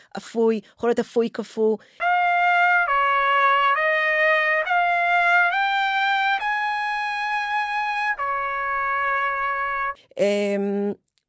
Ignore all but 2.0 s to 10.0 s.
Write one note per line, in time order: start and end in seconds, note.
2.00 2.87 F5
2.87 3.75 C#5
3.75 4.63 D#5
4.65 5.51 F5
5.51 6.39 G5
6.39 8.16 G#5
8.17 9.94 C#5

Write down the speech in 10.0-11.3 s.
אמ,